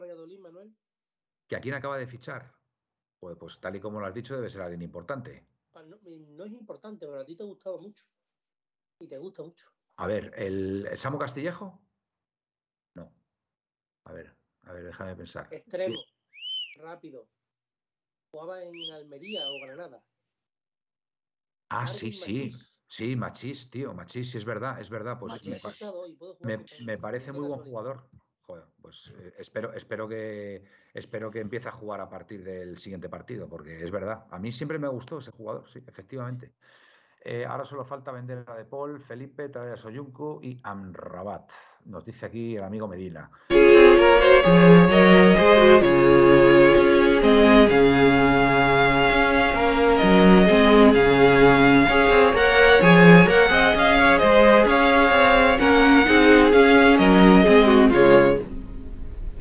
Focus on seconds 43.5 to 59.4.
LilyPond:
<<
  \new Staff \with { instrumentName = "violin" } { \time 4/4 \tempo 4 = 129 cis''2. dis''4~ | dis''4 cis''2. | dis''4 f''2.~ | f''2 dis''2 |
f''2. fis''4 | gis''4 fis''4 f''4 dis''4 | f''2 fis''2 | f''4 dis''2 cis''4 | }
  \new Staff \with { instrumentName = "violin" } { \time 4/4 gis'4 ais'8 c''8 cis''2 | c''4 gis'2.~ | gis'1~ | gis'4 ais'2 gis'4~ |
gis'2 cis''2~ | cis''4. dis''4 cis''8 c''4 | cis''2 ais'4 gis'4~ | gis'4 ais'4 gis'8 fis'8 f'4 | }
  \new Staff \with { instrumentName = "viola" } { \time 4/4 f'4. fis'8 gis'4 ais'4 | gis'8 fis'8 f'2. | c'4 cis'2.~ | cis'2. c'4 |
cis'2 gis'4 ais'4 | gis'4 ais'8 gis'2~ gis'8~ | gis'2 cis'4 dis'4 | cis'2 c'4 gis4 | }
  \new Staff \with { instrumentName = "cello" } { \time 4/4 cis'8 c'8 ais4 f4 fis4 | gis4 cis2 cis'4 | gis4 cis2. | cis'4 ais4 fis4 gis4 |
cis2 cis'8 c'8 ais4 | f4 ais8 c'8 cis'4 gis4 | cis'4 c'4 ais4 c'4 | cis'4 fis4 gis4 cis4 | }
>>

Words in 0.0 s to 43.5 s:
Manuel? ¿Que a quién acaba de fichar? Pues, pues, tal y como lo has dicho, debe ser alguien importante. Ah, no, es importante, pero a ti te ha gustado mucho. Y te gusta mucho. A ver, ¿el, el Samu Castillejo? A ver, a ver, déjame pensar. Extremo, rápido. Jugaba en Almería o Granada. Ah, sí, sí. Sí, Machís, tío, Machís, sí es verdad, es verdad. Pues me, parece muy buen jugador. Joder, pues eh, espero, espero que espero que empiece a jugar a partir del siguiente partido, porque es verdad. A mí siempre me gustó ese jugador, sí, efectivamente. Eh, ahora solo falta vender a De Paul, Felipe, traer a Soyuncu y Amrabat. Nos dice aquí el amigo Medina.